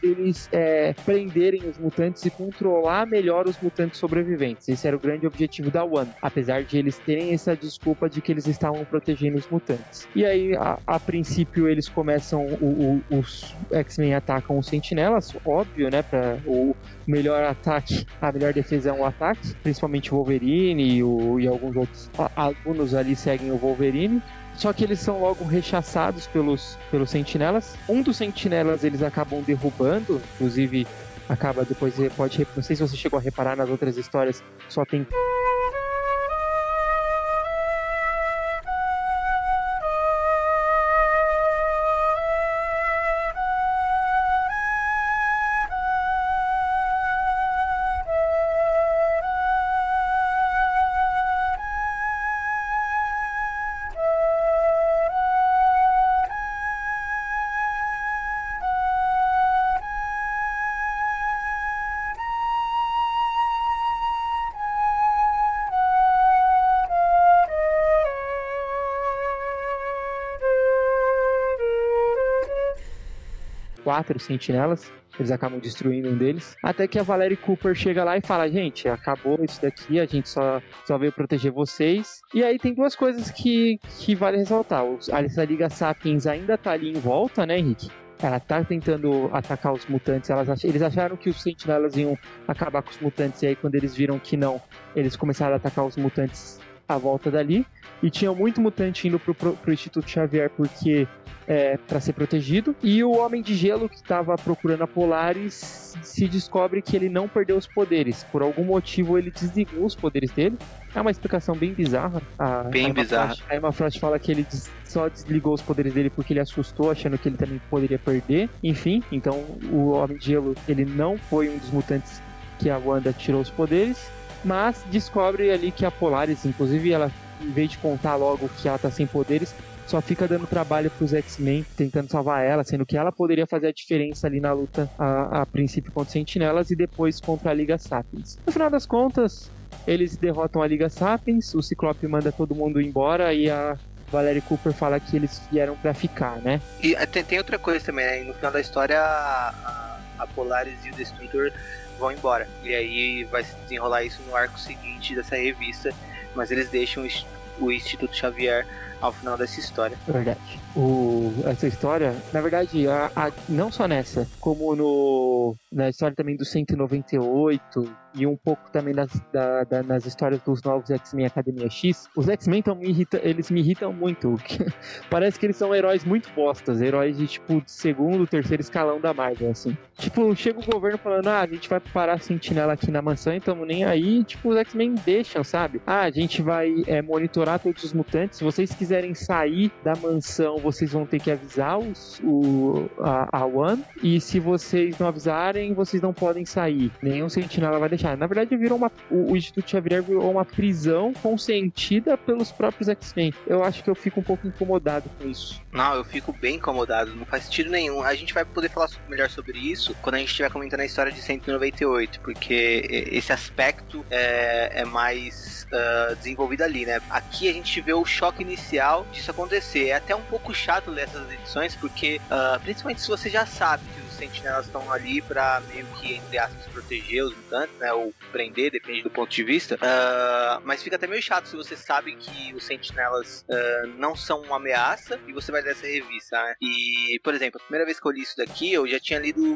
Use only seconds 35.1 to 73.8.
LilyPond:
\new Staff \with { instrumentName = "flute" } { \time 4/4 \tempo 4 = 51 b'8 cis''8 dis''4 e''4 fis''4 | dis''2 e''4 fis''4 | gis''4 fis''2 e''4 | fis''2 gis''2 |
e''4 fis''4 gis''2 | fis''4 gis''2 ais''4~ | ais''4 gis''4 fis''4 f''8 dis''8 | cis''2 c''4 ais'8 c''16 cis''16 | }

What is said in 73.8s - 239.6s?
quatro sentinelas. Eles acabam destruindo um deles. Até que a Valerie Cooper chega lá e fala gente acabou isso daqui a gente só só veio proteger vocês. E aí tem duas coisas que que vale ressaltar. Essa Liga Sapiens ainda tá ali em volta né Henrique ela tá tentando atacar os mutantes. Elas eles acharam que os sentinelas iam acabar com os mutantes, e aí quando eles viram que não, eles começaram a atacar os mutantes à volta dali. E tinha muito mutante indo pro, pro, pro Instituto Xavier porque é, para ser protegido. E o Homem de Gelo que estava procurando a Polaris se descobre que ele não perdeu os poderes. Por algum motivo ele desligou os poderes dele. É uma explicação bem bizarra. A, bem a bizarra. a Emma Frost fala que ele des, só desligou os poderes dele porque ele assustou, achando que ele também poderia perder. Enfim, então o Homem de Gelo ele não foi um dos mutantes que a Wanda tirou os poderes mas descobre ali que a Polaris, inclusive, ela, em vez de contar logo que ela tá sem poderes, só fica dando trabalho pros X-Men, tentando salvar ela, sendo que ela poderia fazer a diferença ali na luta, a, a princípio contra Sentinelas e depois contra a Liga Sapiens. No final das contas, eles derrotam a Liga Sapiens, o Ciclope manda todo mundo embora e a Valerie Cooper fala que eles vieram para ficar, né? E eh, tem, tem, outra coisa também, né? No final da história, a, a Polaris e o Destrutor vão embora. E aí vai se desenrolar isso no arco seguinte dessa revista, mas eles deixam o Instituto Xavier ao final dessa história. Verdade. O, essa história, na verdade, a, a, não só nessa, como no, na história também do 198 e um pouco também nas, da, da, nas histórias dos novos X-Men Academia X, os X-Men eles me irritam muito. Parece que eles são heróis muito bostas, heróis de tipo segundo, terceiro escalão da Marvel, assim. Tipo, chega o governo falando, ah, a gente vai parar a sentinela aqui na mansão, então nem aí, tipo, os X-Men deixam, sabe? Ah, a gente vai é, monitorar todos os mutantes, se vocês quiserem sair da mansão, vocês vão ter que avisar os, o, a, a One, e se vocês não avisarem, vocês não podem sair. Nenhum sentinela vai deixar. Na verdade, virou uma, o, o Instituto Xavier virou uma prisão consentida pelos próprios X-Men. Eu acho que eu fico um pouco incomodado com isso. Não, eu fico bem incomodado, não faz sentido nenhum. A gente vai poder falar melhor sobre isso quando a gente estiver comentando a história de 198, porque esse aspecto é, é mais uh, desenvolvido ali, né? Aqui a gente vê o choque inicial disso acontecer. É até um pouco chato ler essas edições, porque uh, principalmente se você já sabe que sentinelas estão ali para meio que, entre aspas, proteger os mutantes, né? Ou prender, depende do ponto de vista. Uh, mas fica até meio chato se você sabe que os sentinelas uh, não são uma ameaça e você vai ler essa revista, né? E, por exemplo, a primeira vez que eu li isso daqui, eu já tinha lido